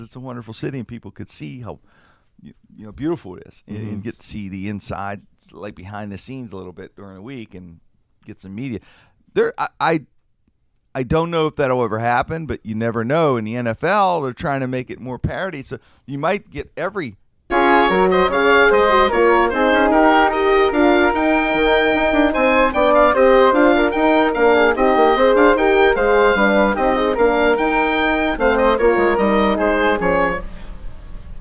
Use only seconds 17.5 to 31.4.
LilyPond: <<
  \new Staff \with { instrumentName = "oboe" } { \time 4/4 \tempo 4 = 149 cis''4. dis''8 f''4 dis''4 | cis''4 c''4 ais'4 dis''4 | f''4 g''2. | gis''4 g''8 f''8 dis''4 f''4 |
g''4 f''4 dis''4. f''8 | g''4 f''2 dis''4 | f''4 g''2 f''8 dis''8 | cis''4 dis''4 c''4 cis''4 | }
  \new Staff \with { instrumentName = "flute" } { \time 4/4 gis'4 ais'8 c''8 cis''4 c''4 | ais'4 gis'4 g'4 ais'4~ | ais'1 | c''4 d''4 c''4. ais'8~ |
ais'4. gis'8 g'4 c''4 | ais'4 c''4 b'4 g'8 dis'8 | ais'2. c''4 | ais'2 gis'2 | }
  \new Staff \with { instrumentName = "horn" } { \time 4/4 f'4 fis'4 gis'4. fis'8 | f'4 dis'2 g'4 | f'4 dis'2.~ | dis'4 d'4 g'4 f'4 |
dis'4 d'4 dis'4 gis'4 | g'4 gis'4 d'4 dis'8 gis'8 | d'4 dis'2 c'4 | f'4 dis'2 cis'4 | }
  \new Staff \with { instrumentName = "bassoon" } { \time 4/4 cis'4 fis4 cis4 gis4 | ais4 c'8 cis'8 dis'2 | d'4 dis'4 dis4 dis'8 d'8 | c'4 b4 c'4 d'4 |
dis'4 ais4 c'8 ais8 c'8 d'8 | dis'4 gis4 g4 c'4 | ais4 dis'2 a4 | ais8 gis8 g4 gis4 f4 | }
>>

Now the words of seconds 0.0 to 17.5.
it's a wonderful city, and people could see how you you know beautiful it is, Mm-hmm. and get to see the inside, like behind the scenes, a little bit during the week, and get some media. There, I. I I don't know if that'll ever happen, but you never know. In the NFL, they're trying to make it more parity, so you might get every